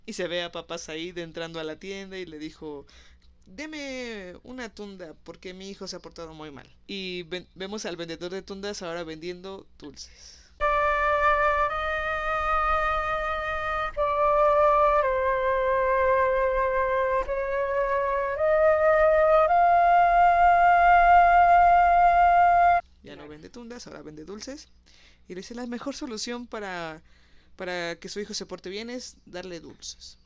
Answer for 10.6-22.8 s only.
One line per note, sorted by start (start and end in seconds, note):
10.60 11.69 D5
11.69 13.91 D#5
13.96 15.02 D5
15.02 17.24 C5
17.26 18.36 C#5
18.36 19.47 D#5
19.47 22.80 F5